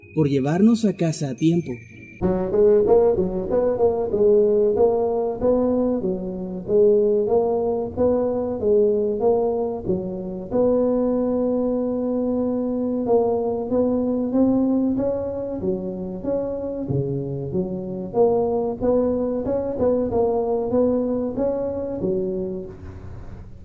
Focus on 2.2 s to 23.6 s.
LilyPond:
\new Staff \with { instrumentName = "tuba" } { \time 4/4 \tempo 4 = 94 fis8 gis8 ais8 fis8 b8 ais8 gis4 | ais4 b4 fis4 gis4 | ais4 b4 gis4 ais4 | fis4 b2.~ |
b4 ais4 b4 c'4 | cis'4 fis4 cis'4 cis4 | fis4 ais4 b4 cis'8 b8 | ais4 b4 cis'4 fis4 | }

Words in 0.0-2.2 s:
por llevarnos a casa a tiempo.